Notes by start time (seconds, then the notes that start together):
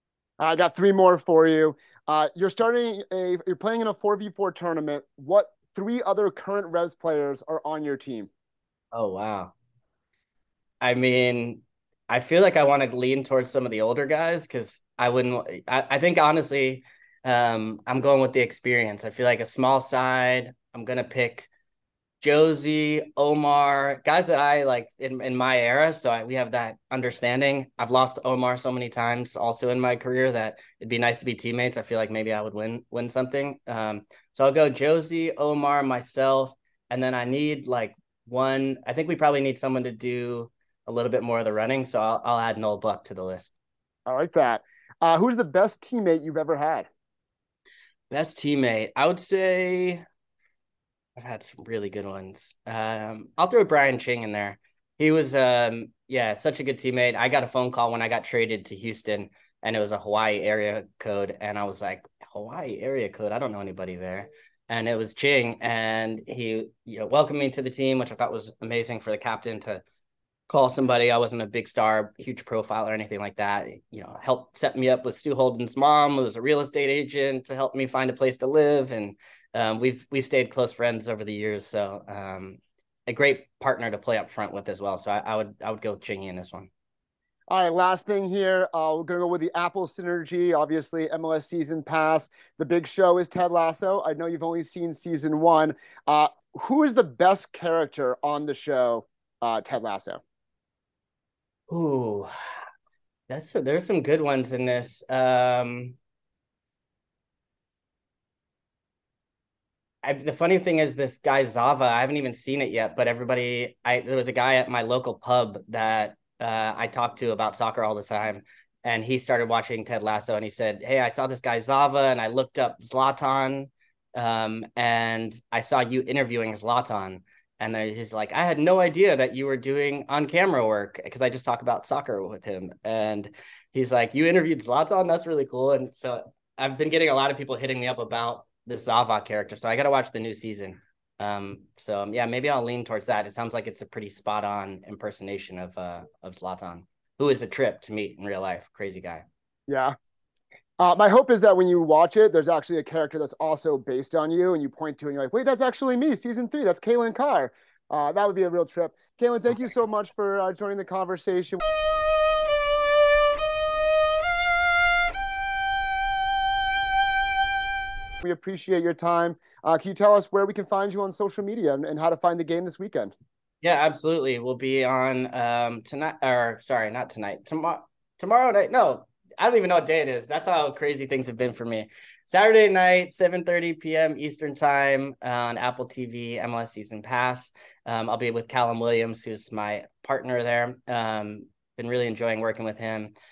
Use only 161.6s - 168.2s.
161.60 D#5
162.47 D5
163.38 D#5
164.22 F5
165.13 G5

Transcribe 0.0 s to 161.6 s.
I got three more for you. Uh, you're starting a, you're playing in a four v four tournament. What three other current Revs players are on your team? Oh wow. I mean, I feel like I want to lean towards some of the older guys because I wouldn't. I, I think honestly, um, I'm going with the experience. I feel like a small side. I'm gonna pick Jozy, Omar, guys that I like in, in my era. So I, we have that understanding. I've lost Omar so many times also in my career that it'd be nice to be teammates. I feel like maybe I would win win something. Um, so I'll go Jozy, Omar, myself, and then I need like one. I think we probably need someone to do a little bit more of the running. So I'll, I'll add Noel Buck to the list. I like that. Uh, who's the best teammate you've ever had? Best teammate, I would say I've had some really good ones. Um, I'll throw Brian Ching in there. He was, um, yeah, such a good teammate. I got a phone call when I got traded to Houston, and it was a Hawaii area code, and I was like, Hawaii area code. I don't know anybody there. And it was Ching, and he, you know, welcomed me to the team, which I thought was amazing for the captain to call somebody. I wasn't a big star, huge profile or anything like that. You know, helped set me up with Stu Holden's mom, who was a real estate agent, to help me find a place to live. And um, we've we've stayed close friends over the years. So um, a great partner to play up front with as well. So I, I would I would go Chingy in this one. All right, last thing here. Uh, we're going to go with the Apple synergy. Obviously, MLS season pass. The big show is Ted Lasso. I know you've only seen season one. Uh, who is the best character on the show, uh, Ted Lasso? Ooh, that's there's some good ones in this. Um, I, the funny thing is, this guy Zava. I haven't even seen it yet, but everybody. I there was a guy at my local pub that uh, I talked to about soccer all the time, and he started watching Ted Lasso, and he said, "Hey, I saw this guy Zava, and I looked up Zlatan, um, and I saw you interviewing Zlatan." And then he's like, I had no idea that you were doing on camera work because I just talk about soccer with him. And he's like, You interviewed Zlatan? That's really cool. And so I've been getting a lot of people hitting me up about this Zava character. So I got to watch the new season. Um, so um, yeah, maybe I'll lean towards that. It sounds like it's a pretty spot on impersonation of uh of Zlatan, who is a trip to meet in real life. Crazy guy. Yeah. Uh, my hope is that when you watch it, there's actually a character that's also based on you, and you point to, it and you're like, "Wait, that's actually me." Season three, that's Calen Carr. Uh, that would be a real trip. Calen, thank you so much for uh, joining the conversation.